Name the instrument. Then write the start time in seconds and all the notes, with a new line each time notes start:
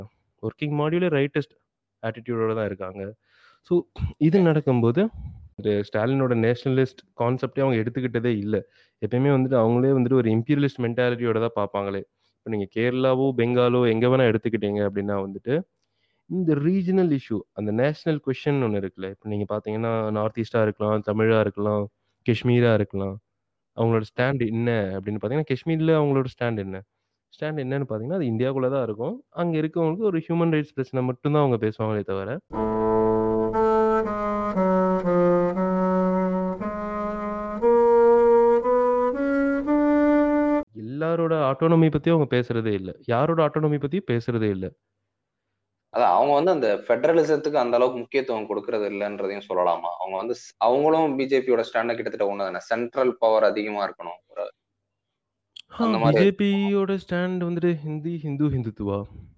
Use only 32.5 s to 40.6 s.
bassoon
32.53 A2
33.52 A3
34.03 G#3
34.54 F#3
35.03 F3
35.54 F#3
36.60 G#3
37.60 A#3
38.61 B3
39.12 C#4
39.65 D4